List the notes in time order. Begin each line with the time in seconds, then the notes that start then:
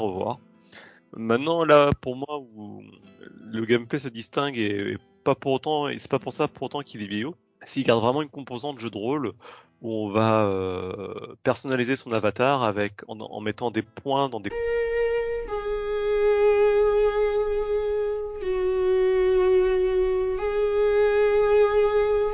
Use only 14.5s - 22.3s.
14.50 A#4
15.47 G#4
18.41 F#4
20.38 G#4